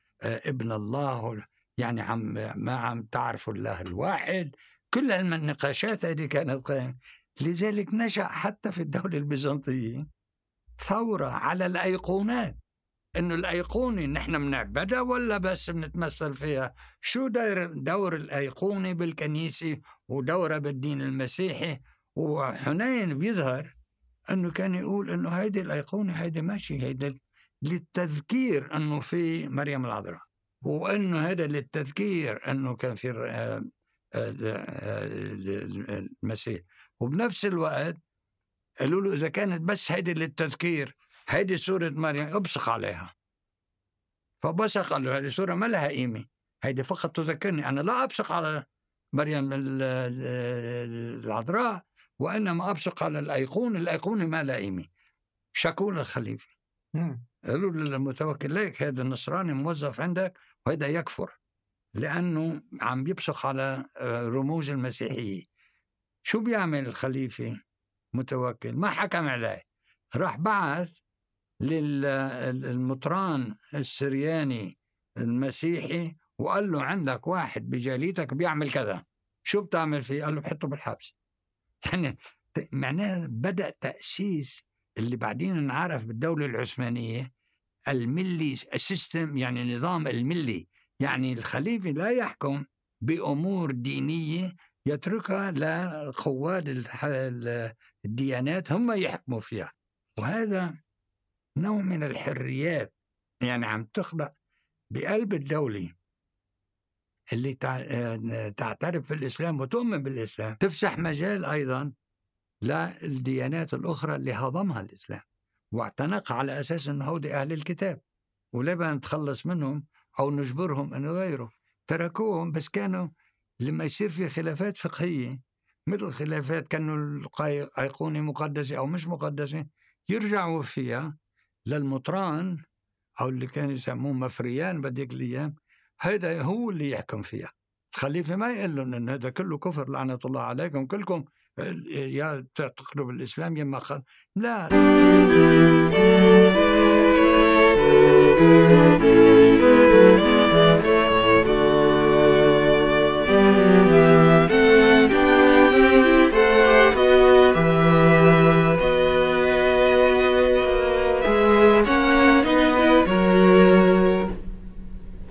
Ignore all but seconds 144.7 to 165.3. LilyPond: <<
  \new Staff \with { instrumentName = "violin" } { \time 4/4 \tempo 4 = 98 g'2 d''2 | cis''4 b'2 a'4 | b'4 d''4 cis''4 d''4~ | d''2. e''4 |
fis''4 g''2 fis''4 | dis''4 e''2 dis''4~ | dis''2. e''4 | fis''4 dis''4 cis''2 | }
  \new Staff \with { instrumentName = "violin" } { \time 4/4 d'4 e'4 a'4 b'4~ | b'8 a'4. gis'4 e'4~ | e'2. fis'4~ | fis'2 g'2 |
a'4 g'2 c''4 | b'1~ | b'1 | cis''4 b'4 ais'2 | }
  \new Staff \with { instrumentName = "viola" } { \time 4/4 b2 a4 e'4~ | e'4 fis'4 e'8 d'8 cis'4 | b8 a8 b8 gis8 a2~ | a2 b2 |
c'4 d'4 c'8 e'8 a'8 g'8 | fis'4 g'2 fis'4~ | fis'2. gis'4 | cis'4 dis'8 e'8 fis'2 | }
  \new Staff \with { instrumentName = "cello" } { \time 4/4 g8 fis8 e4 fis4 gis4 | a4 d4 e4 a,4 | gis8 fis8 gis8 e8 a8 a,8 d4~ | d2 g8 fis8 e4 |
a4 b4 c'4 a4 | b4 e2 b4~ | b2 ais4 gis4 | ais4 b4 fis2 | }
>>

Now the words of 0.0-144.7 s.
آه، ابن الله؟ يعني عم ما عم تعرفوا الله الواحد. كل النقاشات هذه كانت قائمة. لذلك نشأ حتى في الدولة البيزنطية ثورة على الأيقونات. إنه الأيقونة نحن بنعبدها ولا بس بنتمثل فيها؟ شو دور الأيقونة بالكنيسة ودورها بالدين المسيحي؟ وحنين بيظهر إنه كان يقول إنه هيدي الأيقونة هيدي ماشي هيدي للتذكير إنه في مريم العذراء. وإنه هذا للتذكير إنه كان في آه، آه، آه، المسيح. وبنفس الوقت قالوا له إذا كانت بس هيدي للتذكير هيدي سورة مريم ابصق عليها. فبصق قال له هذه سورة ما لها قيمة. هيدي فقط تذكرني أنا لا أبصق على مريم العذراء وإنما أبصق على الأيقونة الأيقونة ما لها قيمة. شكوا للخليفة قالوا للمتوكل ليك هذا النصراني موظف عندك وهذا يكفر لأنه عم بيبصق على آه، رموز المسيحية. شو بيعمل الخليفة؟ متوكل. ما حكم عليه. راح بعث للمطران السرياني المسيحي وقال له عندك واحد بجاليتك بيعمل كذا. شو بتعمل فيه؟ قال له بحطه بالحبس. يعني معناه بدأ تأسيس اللي بعدين انعرف بالدولة العثمانية الملي سيستم يعني نظام الملي. يعني الخليفة لا يحكم بأمور دينية يتركها لقواد الديانات هم يحكموا فيها. وهذا نوع من الحريات يعني عم تخلق بقلب الدولة اللي تعترف بالإسلام وتؤمن بالإسلام. تفسح مجال أيضا للديانات الأخرى اللي هضمها الإسلام واعتنقها على أساس أنه هودي أهل الكتاب وليه بدنا نتخلص منهم أو نجبرهم أنه غيره. تركوهم بس كانوا لما يصير في خلافات فقهية مثل خلافات كانوا الأيقونة مقدسة أو مش مقدسة يرجعوا فيها للمطران أو اللي كانوا يسموه مفريان بديك الأيام هذا هو اللي يحكم فيها. الخليفة ما يقول لهم أن هذا كله كفر لعنة الله عليكم كلكم يا تعتقدوا بالإسلام يا خل... لا